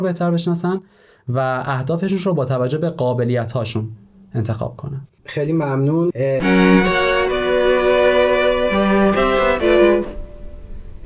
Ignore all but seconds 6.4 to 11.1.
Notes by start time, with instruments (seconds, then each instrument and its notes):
6.40 cello F#3, viola C#4, violin A#4 F#5
6.81 cello A#3, viola F#4, violin C#5
7.27 cello B3, violin B4 D5
8.70 cello G3, viola G4
9.14 cello C4, violin C5 E5
9.39 cello B3
9.60 cello A3, viola F4, violin B4 D5
9.80 cello G#3